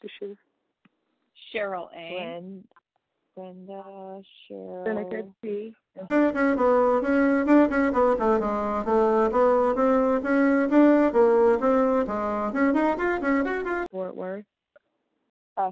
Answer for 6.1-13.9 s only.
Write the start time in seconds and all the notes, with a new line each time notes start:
6.10 D4
6.34 C#4
6.56 B3
7.01 C#4
7.45 D4
7.69 C#4
7.92 B3
8.19 A3
8.39 G#3
8.84 A3
9.31 B3
9.75 C4
10.23 C#4
10.69 D4
11.13 A#3
11.60 C4
12.07 G#3
12.52 C#4
12.73 D#4
12.97 F4
13.21 C#4
13.44 F#4
13.64 F4